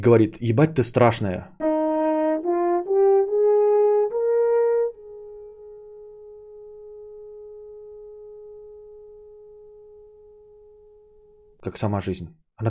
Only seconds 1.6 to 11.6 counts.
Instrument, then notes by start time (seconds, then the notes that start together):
horn
1.60 D#4
2.43 F4
2.86 G4
3.27 G#4
4.10 A#4
4.94 G#4